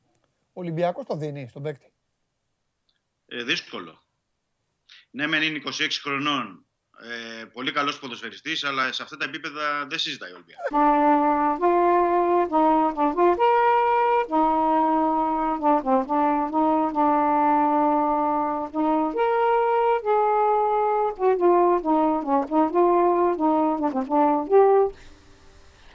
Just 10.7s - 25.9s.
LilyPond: \new Staff \with { instrumentName = "saxophone" } { \time 4/4 \tempo 4 = 135 d'2 f'2 | dis'4 d'8 f'8 ais'2 | dis'2. d'8 c'8 | d'4 dis'4 d'2~ |
d'2 dis'4 ais'4~ | ais'4 gis'2~ gis'8 fis'8 | f'4 dis'4 cis'8 dis'8 f'4~ | f'8 dis'4 d'16 c'16 d'4 g'4 | }